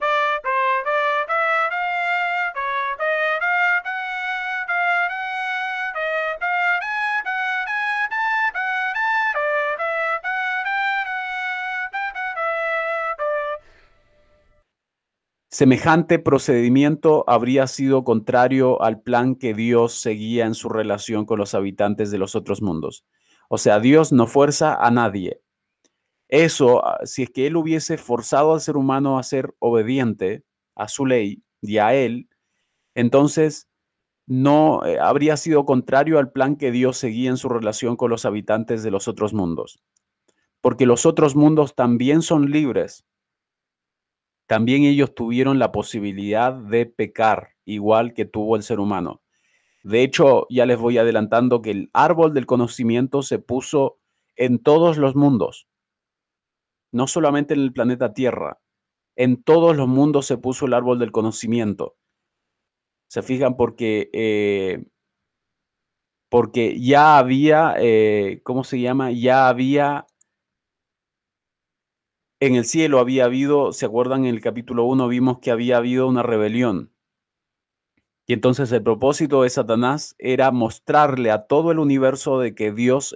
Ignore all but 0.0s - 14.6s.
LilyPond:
\new Staff \with { instrumentName = "trumpet" } { \time 4/4 \tempo 4 = 141 d''4 c''4 d''4 e''4 | f''2 cis''4 dis''4 | f''4 fis''2 f''4 | fis''2 dis''4 f''4 |
gis''4 fis''4 gis''4 a''4 | fis''4 a''4 d''4 e''4 | fis''4 g''4 fis''2 | g''8 fis''8 e''2 d''4 | }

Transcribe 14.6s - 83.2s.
Semejante procedimiento habría sido contrario al plan que Dios seguía en su relación con los habitantes de los otros mundos. O sea, Dios no fuerza a nadie. Eso, ah, si es que Él hubiese forzado al ser humano a ser obediente a su ley y a Él, entonces no eh, habría sido contrario al plan que Dios seguía en su relación con los habitantes de los otros mundos porque los otros mundos también son libres. También ellos tuvieron la posibilidad de pecar, igual que tuvo el ser humano. De hecho, ya les voy adelantando que el árbol del conocimiento se puso en todos los mundos, no solamente en el planeta Tierra, en todos los mundos se puso el árbol del conocimiento. Se fijan porque, eh, porque ya había, eh, ¿cómo se llama? Ya había en el cielo había habido, ¿se acuerdan? En el capítulo 1 vimos que había habido una rebelión. Y entonces el propósito de Satanás era mostrarle a todo el universo de que Dios